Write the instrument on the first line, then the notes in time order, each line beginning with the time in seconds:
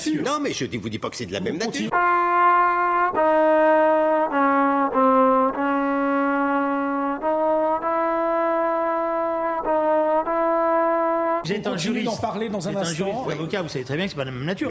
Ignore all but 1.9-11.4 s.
trombone
1.92 F4
3.15 D#4
4.30 C#4
4.93 C4
5.54 C#4
7.21 D#4
7.81 E4
9.64 D#4
10.25 E4